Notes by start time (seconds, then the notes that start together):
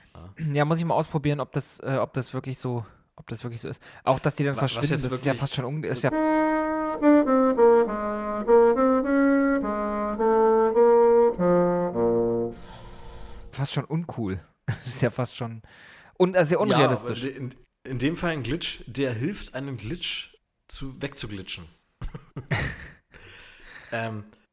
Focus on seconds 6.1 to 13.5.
6.10 D#4
7.01 D4
7.25 C4
7.56 A#3
7.86 G#3
8.46 A#3
8.75 C4
9.03 C#4
9.61 G#3
10.17 A3
10.73 A#3
11.37 F3
11.92 A#2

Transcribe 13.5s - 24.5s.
fast schon uncool. Das ist ja fast schon un, äh, sehr Ja, unrealistisch. aber in, in dem Fall ein Glitch, der hilft, einen Glitch zu, wegzuglitschen. ähm,